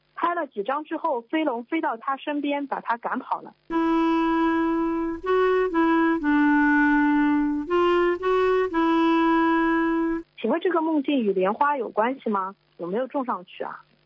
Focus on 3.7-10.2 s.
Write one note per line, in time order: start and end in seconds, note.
3.70 5.19 E4
5.22 5.70 F#4
5.70 6.19 E4
6.19 7.67 D4
7.67 8.17 F4
8.19 8.69 F#4
8.70 10.20 E4